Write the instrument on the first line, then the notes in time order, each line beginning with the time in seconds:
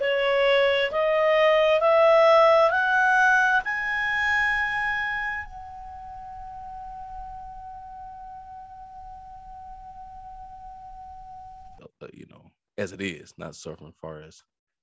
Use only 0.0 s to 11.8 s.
clarinet
0.00 C#5
0.91 D#5
1.80 E5
2.70 F#5
3.64 G#5
5.45 F#5